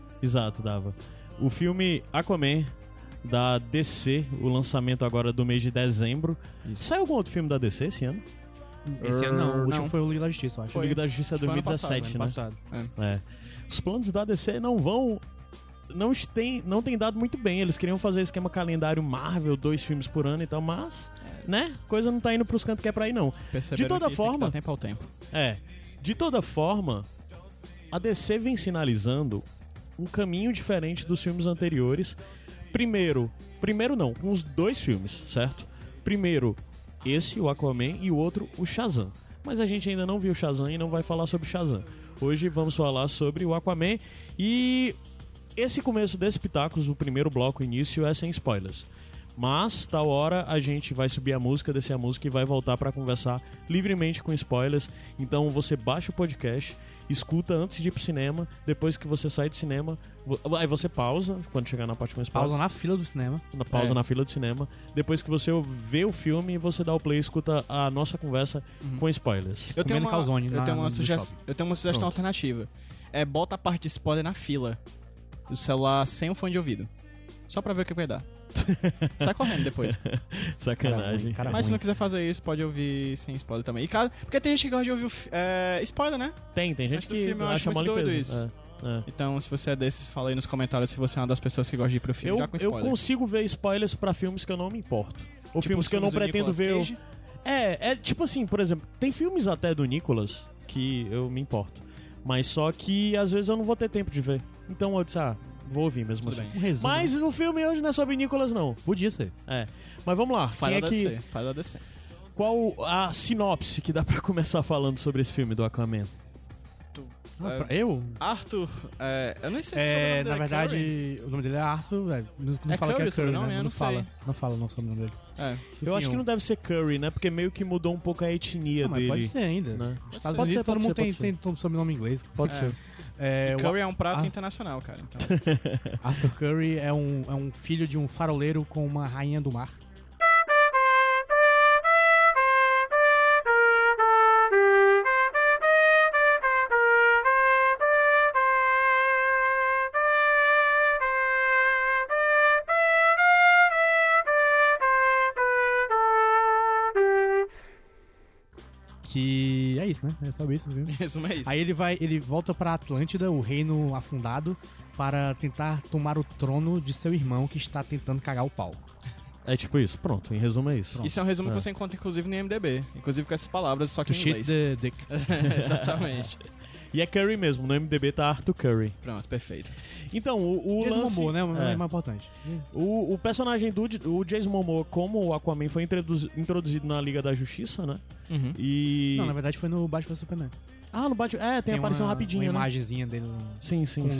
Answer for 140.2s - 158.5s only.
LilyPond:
\new Staff \with { instrumentName = "trumpet" } { \time 4/4 \tempo 4 = 111 e''8 d''8 c''4 d''4 e''4 | c''4 d''4 ais'4 a'4 | g'4 c''8 d''8 dis''4 d''8 c''8 | ais'4 c''4 d''4 c''4~ |
c''2 d''2 | c''2 d''4 e''4 | f''4 e''4 d''4 c''4 | b'4 a'2 g'4 | }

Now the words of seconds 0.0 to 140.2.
Exato, dava. O filme Aquaman da DC, o lançamento agora do mês de dezembro. Isso. Saiu algum outro filme da DC esse ano? Esse ano não, o último Não. foi o Liga da Justiça, eu acho. O Liga da Justiça é Foi ano 2017, né? Passado. É. Os planos da DC não vão. Não tem, não tem dado muito bem. Eles queriam fazer esquema calendário Marvel, dois filmes por ano e tal, mas, né? Coisa não tá indo pros cantos que é pra ir, não. Perceberam De toda que tem que forma- dar tempo ao tempo. É. De toda forma, a DC vem sinalizando um caminho diferente dos filmes anteriores. Primeiro, primeiro não, os dois filmes, certo? Primeiro, esse, o Aquaman, e o outro, o Shazam. Mas a gente ainda não viu o Shazam e não vai falar sobre Shazam. Hoje vamos falar sobre o Aquaman e esse começo desse Pitacos, o primeiro bloco, início, é sem spoilers. Mas, tal hora, a gente vai subir a música, descer a música e vai voltar pra conversar livremente com spoilers. Então você baixa o podcast, escuta antes de ir pro cinema, depois que você sai do cinema, aí você pausa quando chegar na parte com spoilers. Pausa na fila do cinema. na pausa É. na fila do cinema. Depois que você vê o filme, você dá o play e escuta a nossa conversa com spoilers. Eu tenho uma, calzone eu na- tenho uma, eu tenho uma sugestão Pronto. alternativa. É bota a parte de spoiler na fila do celular sem o fone de ouvido. Só pra ver o que vai dar. Sai correndo depois. Sacanagem. Cara Mas se ruim. não quiser fazer isso, pode ouvir sem spoiler também. E caso, porque tem gente que gosta de ouvir o é, spoiler, né? Tem, tem gente que filme eu acha muito doido limpeza. É, é. Então, se você é desses, fala aí nos comentários se você é uma das pessoas que gosta de ir pro filme Eu, já com eu spoiler. consigo ver spoilers pra filmes que eu não me importo. Ou Tipo filmes que eu não pretendo ver. É, é tipo assim, por exemplo, tem filmes até do Nicolas que eu me importo. Mas só que às vezes eu não vou ter tempo de ver. Então eu disse, ah, vou ouvir mesmo Tudo assim. bem. Um resumo. Mas o filme hoje não é sobre Nicolas, não. Podia ser. É. Mas vamos lá. Faz Quem da é que, DC. Da DC. qual a sinopse que dá pra começar falando sobre esse filme do Aquaman? Ah, É, pra- eu? Arthur, é, eu nem sei se o É, na dele é verdade, o nome dele é Arthur, é, não, não É fala Curry o que é Curry, sobrenome? né? Eu Não, não fala, não fala não sobre o nome dele. É. eu acho que Enfim, não deve ser Curry, né? Porque meio que mudou um pouco a etnia Não, mas dele. pode ser ainda. né? Nos Estados Pode Unidos ser, todo pode mundo ser, tem, pode ser. tem todo sobrenome inglês. Pode É. ser. É, o Curry é um prato Ah. internacional, cara. Então. Arthur Curry é um, é um filho de um faroleiro com uma rainha do mar.